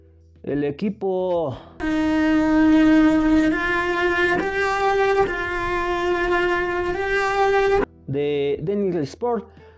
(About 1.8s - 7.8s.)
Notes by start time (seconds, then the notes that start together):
1.80 D#4
3.51 F4
4.39 G4
5.26 F4
6.94 G4